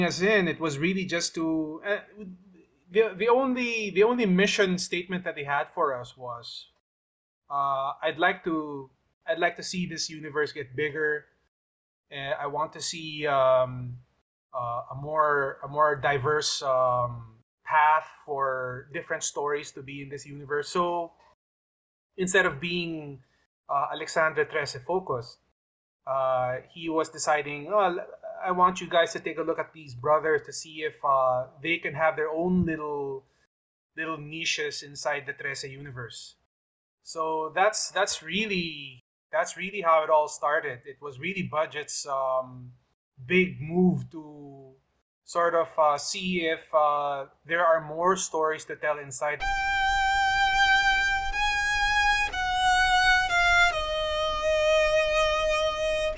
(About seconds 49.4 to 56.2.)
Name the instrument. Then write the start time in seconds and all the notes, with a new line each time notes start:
violin
49.40 G5
51.32 G#5
52.32 F#5
53.28 F5
53.72 D#5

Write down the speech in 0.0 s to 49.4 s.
us in, it was really just to uh, the the only the only mission statement that they had for us was uh, I'd like to I'd like to see this universe get bigger. Uh, I want to see um, uh, a more a more diverse um, path for different stories to be in this universe. So instead of being uh, Alexandra Trese uh, he was deciding, oh, I want you guys to take a look at these brothers to see if uh, they can have their own little little niches inside the Trese universe. So that's that's really that's really how it all started. It was really Budget's um, big move to sort of uh, see if uh, there are more stories to tell inside